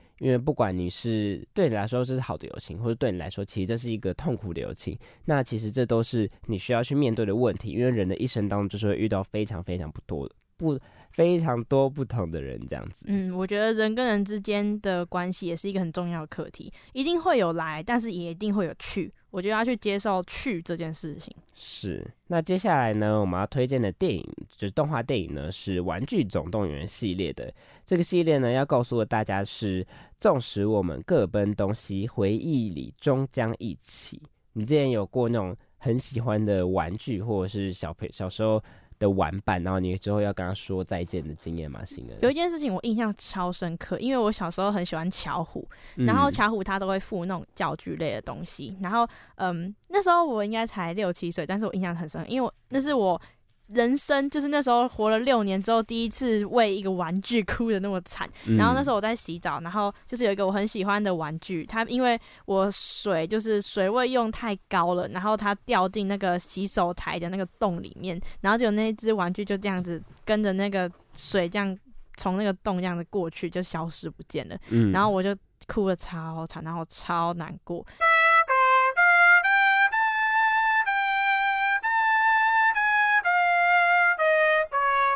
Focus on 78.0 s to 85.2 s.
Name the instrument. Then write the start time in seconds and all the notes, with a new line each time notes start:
trumpet
78.00 E5
78.47 C5
78.96 F5
79.43 G5
79.91 A5
80.85 G5
81.82 A5
82.74 G#5
83.23 F5
84.18 D#5
84.71 C#5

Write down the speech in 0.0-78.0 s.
因为不管你是对你来说这是好的友情，或者对你来说其实这是一个痛苦的友情，那其实这都是你需要去面对的问题。因为人的一生当中就是会遇到非常非常不多的不。非常多不同的人这样子，嗯，我觉得人跟人之间的关系也是一个很重要的课题，一定会有来，但是也一定会有去，我觉得要去接受去这件事情。是，那接下来呢，我们要推荐的电影就是动画电影呢，是《玩具总动员》系列的。这个系列呢，要告诉大家是，纵使我们各奔东西，回忆里终将一起。你之前有过那种很喜欢的玩具，或者是小朋小时候？的玩伴，然后你之后要跟他说再见的经验吗？新的有一件事情我印象超深刻，因为我小时候很喜欢巧虎，然后巧虎他都会附那种教具类的东西，然后嗯，那时候我应该才六七岁，但是我印象很深，因为我那是我。人生就是那时候活了六年之后，第一次为一个玩具哭的那么惨。然后那时候我在洗澡，然后就是有一个我很喜欢的玩具，它因为我水就是水位用太高了，然后它掉进那个洗手台的那个洞里面，然后就那一只玩具就这样子跟着那个水这样从那个洞这样子过去，就消失不见了。嗯，然后我就。哭的超惨，然后超难过，